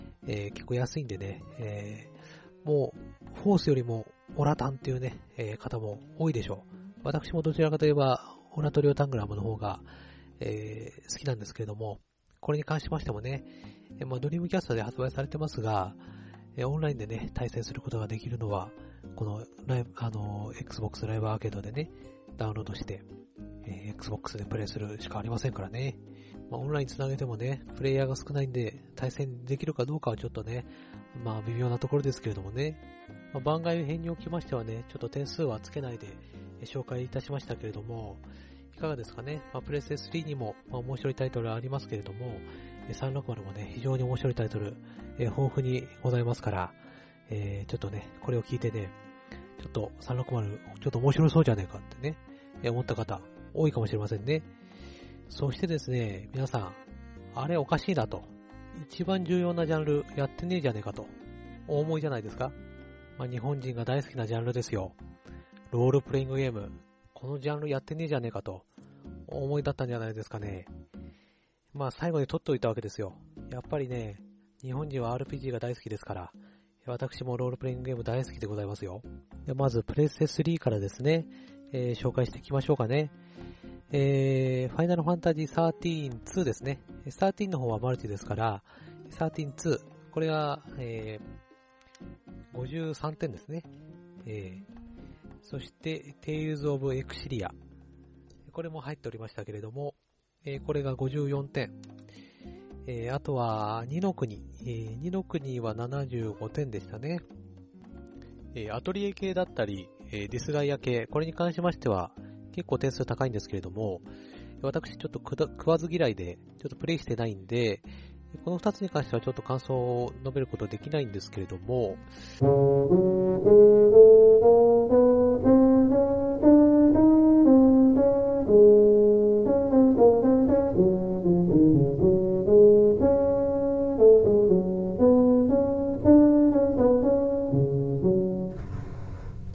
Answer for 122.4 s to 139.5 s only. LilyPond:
\new Staff \with { instrumentName = "tuba" } { \time 4/4 \tempo 4 = 119 cis4 fis4 gis4 a4 | ais4 b4 c'4 cis'4 | d'4 dis'4 c'4 cis'4 | gis2 cis'8 c'8 ais8 c'8 |
cis'8 fis4 f8 dis8 cis8 fis4 | gis4 cis'2 a8 gis8 | fis4 b4 cis'4 d'4 | cis'8 b8 cis'4 cis4 fis4 | }